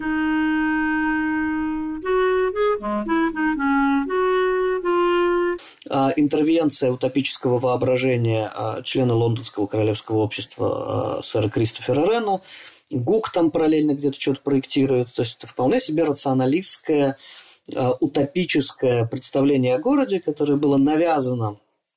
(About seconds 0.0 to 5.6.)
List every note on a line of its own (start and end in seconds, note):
0.00 2.01 D#4
2.02 2.52 F#4
2.52 2.78 G#4
2.78 3.04 G#3
3.05 3.31 E4
3.32 3.55 D#4
3.55 4.05 C#4
4.05 4.81 F#4
4.81 5.57 F4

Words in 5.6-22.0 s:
а, интервенция утопического воображения а, члена Лондонского королевского общества а, сэра Кристофера Ренну, ГУК там параллельно где-то что-то проектирует, то есть это вполне себе рационалистская утопическое представление о городе, которое было навязано